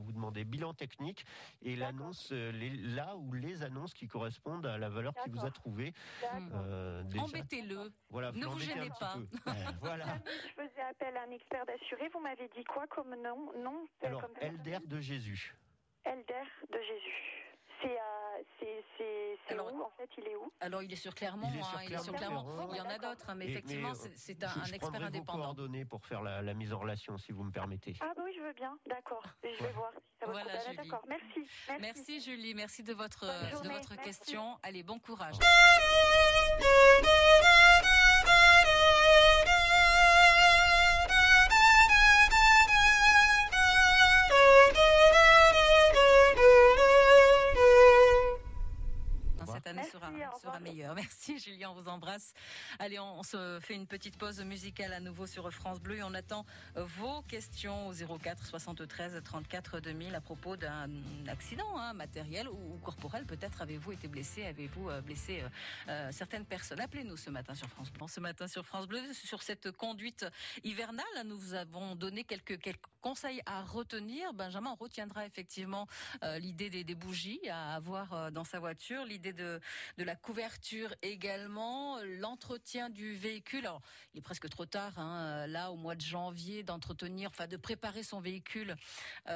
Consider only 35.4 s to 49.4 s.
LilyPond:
\new Staff \with { instrumentName = "violin" } { \time 4/4 \tempo 4 = 148 f''4 dis''2 cis''4 | dis''4 f''4 fis''4 f''4 | dis''2 f''2~ | f''2 fis''4 a''4 |
gis''4 a''4 gis''2 | fis''2 cis''4 dis''4 | e''4 dis''4 cis''4 b'4 | cis''2 b'2 | }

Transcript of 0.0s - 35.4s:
Vous demandez bilan technique et l'annonce, euh, là où les annonces qui correspondent à la valeur qu'il vous a trouvée. Euh, Embêtez-le. Voilà, ne vous gênez pas. voilà. Je faisais appel à un expert d'assuré. Vous m'avez dit quoi comme nom, nom Alors, Elder de Jésus. Elder de Jésus. C'est c'est où en fait Il est où? Alors il est sur Clermont. Il est sur, Clermont. Il, y en a d'autres, hein, mais effectivement c'est un, je, expert indépendant. Vos coordonnées pour faire la, la, mise en relation, si vous me permettez. Ah bah oui, je veux bien. D'accord. Je vais voir si ça va. Voilà, Julie. D'accord. Merci. Merci. Julie. Merci de votre de votre question. Allez, bon courage.